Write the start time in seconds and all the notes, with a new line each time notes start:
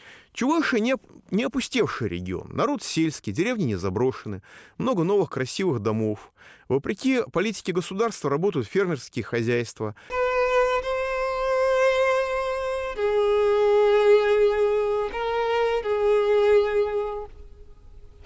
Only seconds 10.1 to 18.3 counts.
10.10 B4
10.82 C5
12.95 G#4
15.12 A#4
15.82 G#4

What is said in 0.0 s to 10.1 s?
Чувашия не, не опустевший регион. Народ сельский, деревни не заброшены, много новых красивых домов. Вопреки политике государства работают фермерские хозяйства,